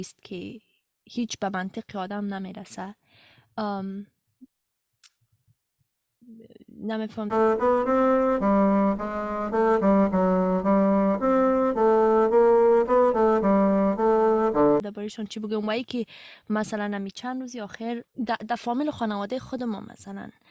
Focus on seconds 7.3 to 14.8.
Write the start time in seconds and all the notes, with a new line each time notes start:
7.30 A3
7.59 B3
7.85 C4
8.40 G3
8.97 G#3
9.51 A3
9.81 G3
10.11 F#3
10.63 G3
11.19 C4
11.74 A3
12.29 A#3
12.87 B3
13.13 A3
13.41 G3
13.96 A3
14.53 D3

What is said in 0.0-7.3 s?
است که هیچ به منطق آدم نمی‌رسه. نمیفهم